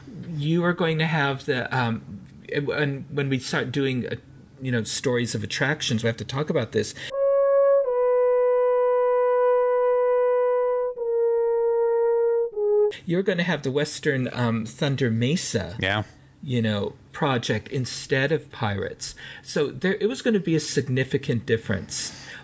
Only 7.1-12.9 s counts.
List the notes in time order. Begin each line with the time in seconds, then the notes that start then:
7.10 C#5
7.84 B4
10.96 A#4
12.52 G#4